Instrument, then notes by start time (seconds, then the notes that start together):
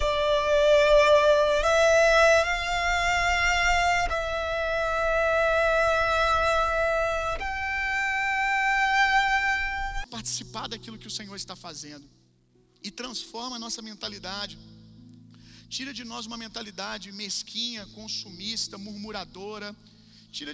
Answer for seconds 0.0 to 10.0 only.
violin
0.00 D5
1.63 E5
2.44 F5
4.09 E5
7.39 G5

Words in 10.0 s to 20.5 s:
participar daquilo que o Senhor está fazendo. E transforma a nossa mentalidade. Tira de nós uma mentalidade mesquinha, consumista, murmuradora Tira